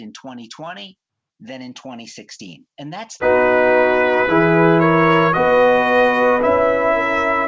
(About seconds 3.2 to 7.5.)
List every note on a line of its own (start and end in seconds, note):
3.21 4.27 B3
3.21 4.28 D#4
3.21 4.28 F#4
3.21 4.79 B4
4.27 5.35 E3
4.27 5.33 E4
4.27 4.80 G#4
4.79 5.34 A#4
4.79 5.33 C#5
5.33 6.43 B3
5.33 6.40 F#4
5.33 6.94 B4
5.33 6.40 D#5
6.41 7.48 C#4
6.41 7.48 E4
6.41 7.48 E5
6.94 7.48 A#4